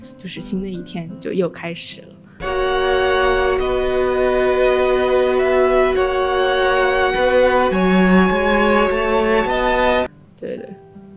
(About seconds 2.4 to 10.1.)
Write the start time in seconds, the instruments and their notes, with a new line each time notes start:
2.40 cello A#3, viola F#4, violin C#5 F#5
3.59 cello B3, violin B4 D#5
5.38 violin E5
5.95 cello A#3, violin C#5 F#5
7.13 cello B3, violin B4
7.70 cello F#3, violin C#5 G#5
8.30 cello G#3
8.90 cello A3, violin A5
9.45 cello B3, violin D#5